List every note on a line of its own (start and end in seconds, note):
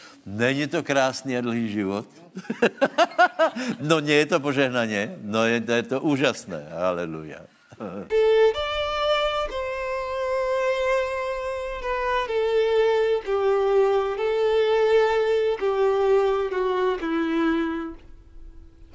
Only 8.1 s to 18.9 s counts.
8.10 8.54 A4
8.54 9.48 D5
9.50 11.82 C5
11.82 12.28 B4
12.28 13.21 A4
13.25 14.17 G4
14.17 15.58 A4
15.60 16.51 G4
16.51 16.98 F#4
17.01 17.94 E4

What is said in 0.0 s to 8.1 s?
Není to krásný a dlhý život? no nie je to požehnaně, no je, je to úžasné, aleluja.